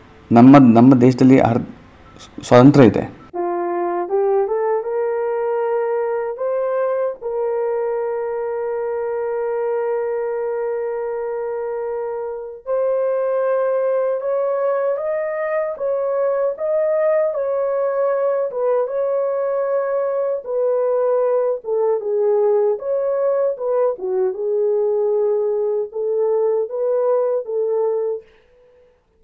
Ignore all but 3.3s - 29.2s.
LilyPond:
\new Staff \with { instrumentName = "horn" } { \time 4/4 \tempo 4 = 77 f'4 g'8 a'8 ais'2 | c''4 ais'2.~ | ais'1 | c''2 cis''4 dis''4 |
cis''4 dis''4 cis''4. b'8 | cis''2 b'4. a'8 | gis'4 cis''4 b'8 fis'8 gis'4~ | gis'4 a'4 b'4 a'4 | }